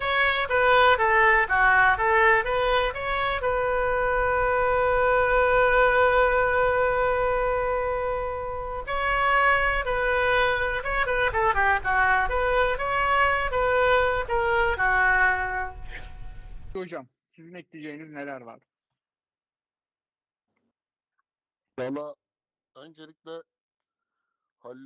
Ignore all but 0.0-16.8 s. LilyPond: \new Staff \with { instrumentName = "oboe" } { \time 4/4 \tempo 4 = 122 cis''4 b'4 a'4 fis'4 | a'4 b'4 cis''4 b'4~ | b'1~ | b'1~ |
b'2 cis''2 | b'2 cis''8 b'8 a'8 g'8 | fis'4 b'4 cis''4. b'8~ | b'4 ais'4 fis'2 | }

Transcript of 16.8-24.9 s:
hocam. Sizin ekleyeceğiniz neler var? Valla öncelikle Halil